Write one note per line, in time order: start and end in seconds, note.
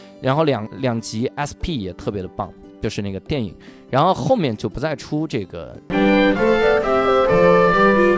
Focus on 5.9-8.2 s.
5.90 6.35 G3
5.90 6.36 D4
5.90 6.37 B4
5.90 6.34 G5
6.34 6.59 A3
6.34 6.82 A4
6.34 6.59 C5
6.34 6.80 F5
6.59 6.80 B3
6.59 6.83 D5
6.80 7.26 C4
6.80 7.26 G4
6.80 7.28 E5
6.80 7.05 E5
7.05 7.73 C5
7.26 7.71 F3
7.26 7.72 A4
7.26 8.17 D5
7.71 8.17 G3
7.71 7.95 G4
7.71 8.17 B4
7.95 8.17 F4